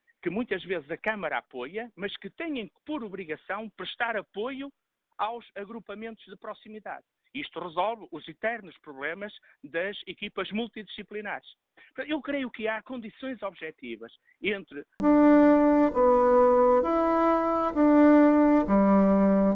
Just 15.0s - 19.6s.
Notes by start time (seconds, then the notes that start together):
15.00 D4
15.93 B3
16.82 E4
17.74 D4
18.67 G3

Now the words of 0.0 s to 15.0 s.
que muitas vezes a Câmara apoia, mas que têm por obrigação prestar apoio aos agrupamentos de proximidade. Isto resolve os eternos problemas das equipas multidisciplinares. Eu creio que há condições objetivas entre